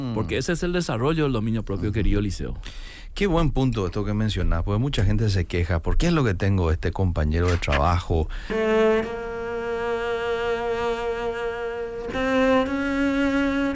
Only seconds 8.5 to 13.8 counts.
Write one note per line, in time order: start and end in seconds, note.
8.50 9.03 A3
9.03 12.09 A#3
12.13 12.66 C4
12.66 13.75 C#4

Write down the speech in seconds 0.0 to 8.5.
Porque ese es el desarrollo del dominio propio, querido Eliseo. Qué buen punto esto que mencionás, porque mucha gente se queja, ¿por qué es lo que tengo este compañero de trabajo